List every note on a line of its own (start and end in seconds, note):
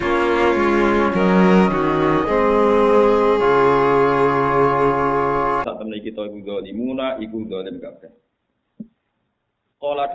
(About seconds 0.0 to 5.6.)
0.00 0.55 A#3
0.00 2.28 C#4
0.00 1.12 F4
0.00 1.12 C#5
0.55 1.12 G#3
1.14 1.70 F#3
1.14 1.70 A#4
1.14 3.38 D#5
1.70 2.26 D#3
1.70 2.26 F#4
2.26 3.40 G#3
2.26 3.39 C4
2.26 5.64 G#4
3.38 5.64 C#3
3.38 5.64 F4
3.38 5.64 C#5